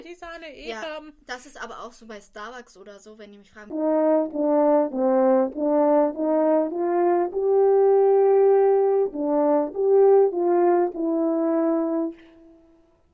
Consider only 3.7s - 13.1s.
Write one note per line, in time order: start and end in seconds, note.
3.70 4.30 D#4
4.32 4.91 D4
4.91 5.51 C4
5.54 6.14 D4
6.14 6.70 D#4
6.70 7.30 F4
7.32 9.12 G4
9.12 9.72 D4
9.74 10.31 G4
10.31 10.91 F4
10.94 12.14 E4